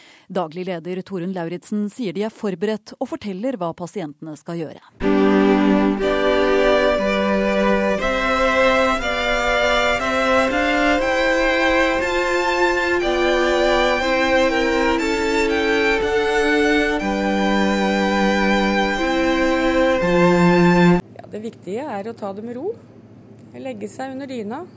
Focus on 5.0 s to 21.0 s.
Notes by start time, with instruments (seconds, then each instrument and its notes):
5.00 cello G3, viola B3, violin D4 G4
5.97 cello B3, viola D4, violin G4 D5
6.97 cello G3, viola G4, violin B4
7.97 cello C4, violin C5 E5
8.99 cello B3, violin D5 F5
9.99 cello C4, violin C5 E5
10.50 cello D4, violin F5
10.98 cello E4, violin G5
12.00 viola F4, cello F4, violin A5
12.99 cello B3, violin D5 G5
14.00 cello C4, viola E4, violin C5
14.50 violin A#4
14.98 cello C#4, violin A4 A5
15.49 violin G5
16.00 viola D4, cello D4, violin F#5
16.99 cello G3, violin B4 G5
18.96 cello C4, viola E4, violin C5
20.01 cello F3, viola F4, violin A5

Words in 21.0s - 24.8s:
Ja, det viktige er å ta det med ro. Legge seg under dyna.